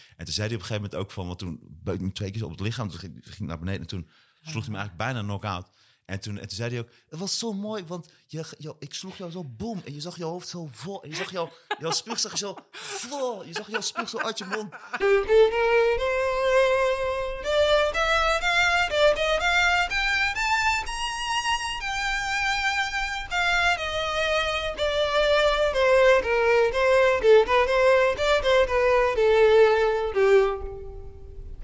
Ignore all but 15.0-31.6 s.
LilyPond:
\new Staff \with { instrumentName = "violin" } { \time 4/4 \tempo 4 = 123 g'8 a'8 ais'4 c''2~ | c''4 d''4 e''4 f''4 | d''8 dis''8 f''4 g''4 a''4 | ais''2 g''2~ |
g''4 f''4 dis''2 | d''2 c''4 ais'4 | c''4 a'8 b'8 c''4 d''8 c''8 | b'4 a'2 g'4 | }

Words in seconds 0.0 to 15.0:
En toen zei hij op een gegeven moment ook van, want toen ik twee keer op het lichaam. Toen ging, ging naar beneden en toen sloeg hij me eigenlijk bijna knock-out. En toen, en toen zei hij ook, het was zo mooi, want je, je, ik sloeg jou zo boom en je zag je hoofd zo vol. En je zag jou, jouw spuug zo vol. Je zag jouw spuug zo uit je mond.